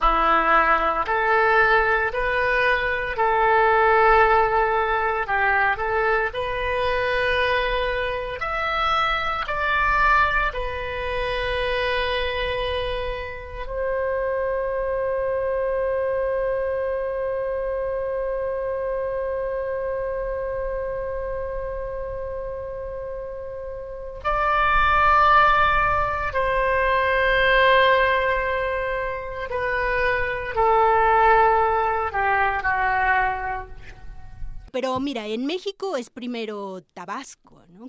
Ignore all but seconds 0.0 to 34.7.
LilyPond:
\new Staff \with { instrumentName = "oboe" } { \time 4/4 \tempo 4 = 57 e'4 a'4 b'4 a'4~ | a'4 g'8 a'8 b'2 | e''4 d''4 b'2~ | b'4 c''2.~ |
c''1~ | c''2. d''4~ | d''4 c''2. | b'4 a'4. g'8 fis'4 | }